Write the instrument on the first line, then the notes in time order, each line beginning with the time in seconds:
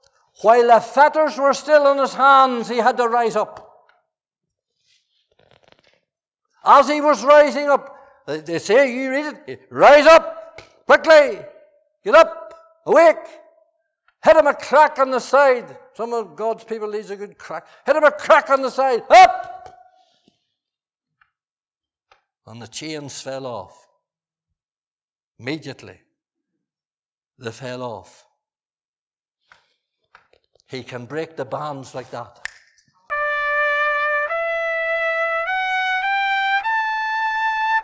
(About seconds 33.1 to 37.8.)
trumpet
33.10 D5
34.28 E5
35.46 F#5
36.03 G5
36.63 A5